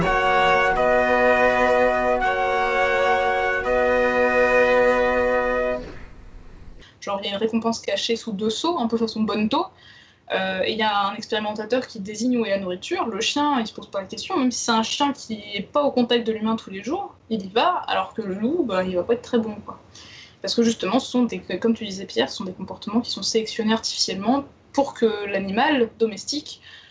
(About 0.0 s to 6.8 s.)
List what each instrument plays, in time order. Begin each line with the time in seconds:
0.00 trombone F#4, violin C#5, trumpet F#5
0.07 cello A#3
0.75 cello B3, violin B4, trumpet D#5
2.20 cello A#3, violin C#5, trumpet F#5
3.63 cello B3, violin B4, trumpet D#5